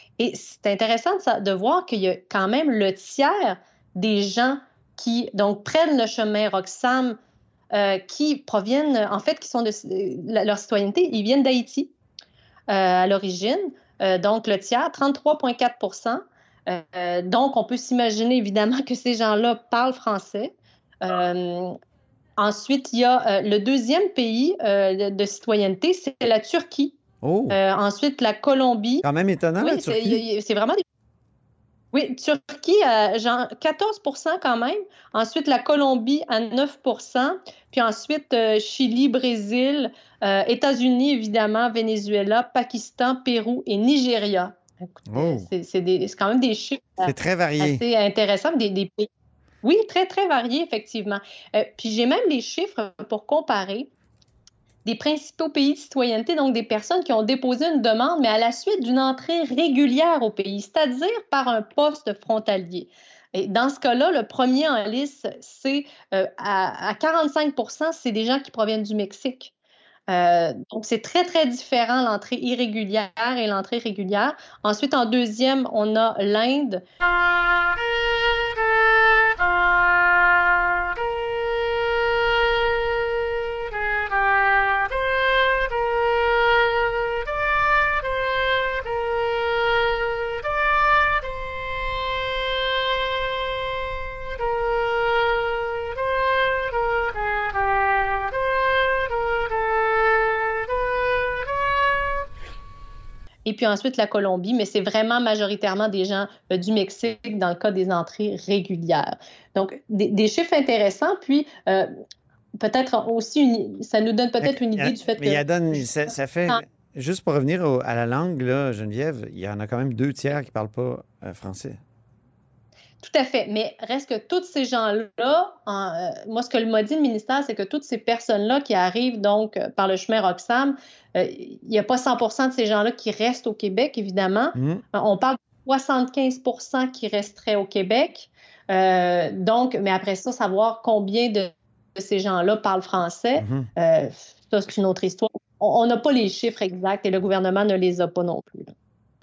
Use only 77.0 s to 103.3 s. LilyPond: \new Staff \with { instrumentName = "oboe" } { \time 4/4 \tempo 4 = 76 f'4 ais'4 a'4 f'4~ | f'4 ais'2.~ | ais'8 gis'8 g'4 c''4 ais'4~ | ais'4 d''4 c''4 ais'4~ |
ais'4 d''4 c''2~ | c''2 ais'2 | c''4 ais'8 gis'8 g'4 c''4 | ais'8 a'4. b'4 cis''4 | }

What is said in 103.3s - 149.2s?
et puis ensuite la Colombie, mais c'est vraiment majoritairement des gens euh, du Mexique dans le cas des entrées régulières. Donc, des, des chiffres intéressants. Puis, euh, peut-être aussi, une, ça nous donne peut-être une idée du fait mais que... Donne, ça, ça fait... Juste pour revenir au, à la langue, là, Geneviève, il y en a quand même deux tiers qui ne parlent pas euh, français. Tout à fait. Mais reste que tous ces gens-là, euh, moi, ce que m'a dit le ministère, c'est que toutes ces personnes-là qui arrivent donc euh, par le chemin Roxham, euh, il n'y a pas 100% de ces gens-là qui restent au Québec, évidemment. Mmh. On parle de 75% qui resteraient au Québec. donc, mais après ça, savoir combien de, ces gens-là parlent français, Mmh. ça, c'est une autre histoire. On n'a pas les chiffres exacts et le gouvernement ne les a pas non plus. Là.